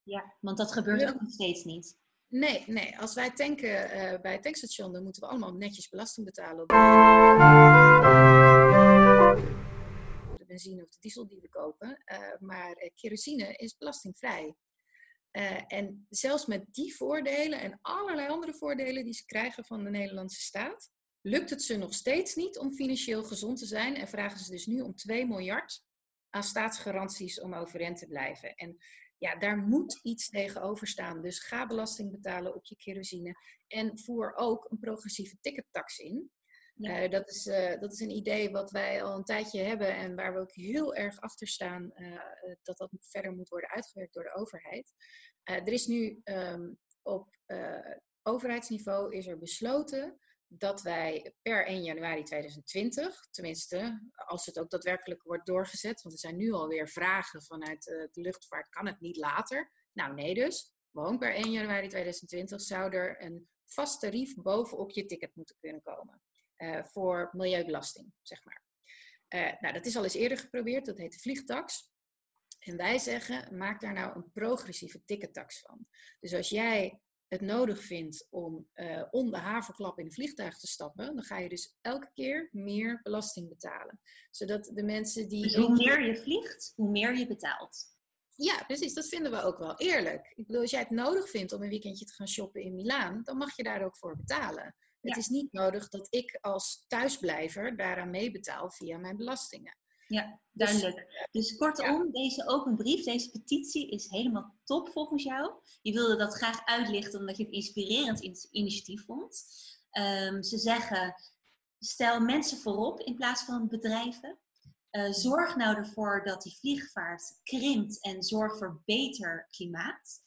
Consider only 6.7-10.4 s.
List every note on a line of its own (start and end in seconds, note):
6.70 7.37 A3
6.70 7.36 E4
6.70 7.71 A4
6.70 7.38 C5
7.36 8.03 D3
7.36 8.02 F4
7.36 8.02 F5
7.71 8.02 B4
8.02 8.69 C3
8.02 9.18 G4
8.02 9.01 C5
8.02 8.68 E5
8.69 9.35 G3
8.69 9.37 D5
9.04 9.37 B4
9.18 9.35 F4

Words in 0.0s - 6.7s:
Ja, want dat gebeurt ook nog steeds niet. Nee, nee. Als wij tanken uh, bij het tankstation, dan moeten we allemaal netjes belasting betalen op